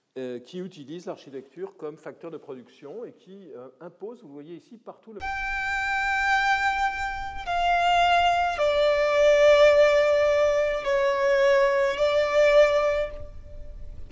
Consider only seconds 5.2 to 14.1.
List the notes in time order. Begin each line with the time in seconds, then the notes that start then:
5.20 G5
7.45 F5
8.58 D5
10.84 C#5
11.97 D5